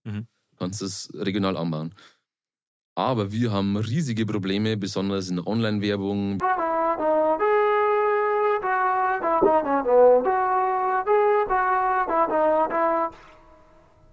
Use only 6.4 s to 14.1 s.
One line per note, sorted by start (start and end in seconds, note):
6.40 6.58 F#4
6.58 6.98 E4
6.98 7.39 D#4
7.39 8.61 G#4
8.62 9.22 F#4
9.22 9.42 E4
9.44 9.64 D#4
9.64 9.84 C#4
9.84 10.24 B3
10.24 11.05 F#4
11.05 11.46 G#4
11.49 12.08 F#4
12.08 12.28 E4
12.29 12.69 D#4
12.70 13.11 E4